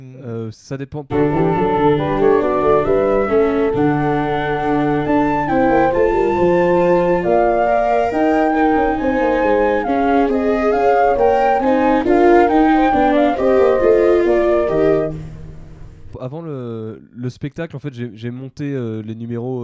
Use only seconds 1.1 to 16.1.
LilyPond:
<<
  \new Staff \with { instrumentName = "flute" } { \time 4/4 \tempo 4 = 137 a'2 b'8 cis''8 d''4 | e''2 fis''2~ | fis''4 a''4 g''4 a''4~ | a''2 f''2 |
g''2 gis''2 | f''4 dis''4 f''4 g''4 | gis''4 f''4 g''4. f''8 | dis''2 d''4 dis''4 | }
  \new Staff \with { instrumentName = "horn" } { \time 4/4 fis'8 g'8 a'4 g'4 fis'4 | b'4 a'2.~ | a'2 c''4. ais'8 | c''2 d''2 |
dis''4 ais'4 c''2 | gis'2 cis''2 | c''4 ais'4. c''8 d''4 | c''2 ais'2 | }
  \new Staff \with { instrumentName = "viola" } { \time 4/4 d'1~ | d'4 cis'4 d'2~ | d'2 e'4 f'4~ | f'2. ais'4~ |
ais'4 dis'2. | cis'4 gis'2 ais'4 | dis'4 f'4 dis'4 d'4 | g'4 f'2 g'4 | }
  \new Staff \with { instrumentName = "tuba" } { \time 4/4 d8 e8 fis8 d8 g8 a8 b8 a8 | g4 a4 d2~ | d4 d'4 c'8 ais8 a8 g8 | f2 ais2 |
dis'4. cis'8 c'8 ais8 gis4 | cis'4 c'4 cis'4 ais4 | c'4 d'4 dis'4 b4 | c'8 ais8 a4 ais4 dis4 | }
>>